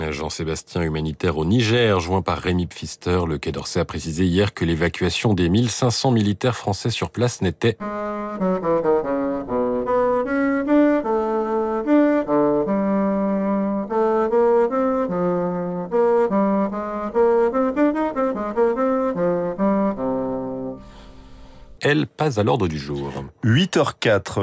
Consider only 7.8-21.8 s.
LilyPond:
\new Staff \with { instrumentName = "bassoon" } { \time 4/4 \tempo 4 = 148 gis4. fis8 e8 dis8 cis4 | b,4 b4 cis'4 d'4 | a2 d'4 d4 | g2. a4 |
ais4 c'4 f2 | ais4 g4 gis4 ais4 | c'8 d'8 dis'8 c'8 gis8 ais8 c'4 | f4 g4 c2 | }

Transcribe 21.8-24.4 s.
elle, pas à l'ordre du jour. 8h04,